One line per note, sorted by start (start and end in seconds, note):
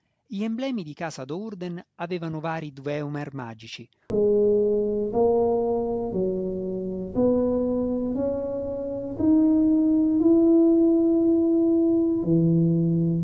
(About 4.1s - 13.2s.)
4.10 5.12 G#3
5.13 6.12 A#3
6.12 7.14 F#3
7.15 8.14 B3
8.14 9.16 C#4
9.18 10.20 D#4
10.20 12.23 E4
12.23 13.23 E3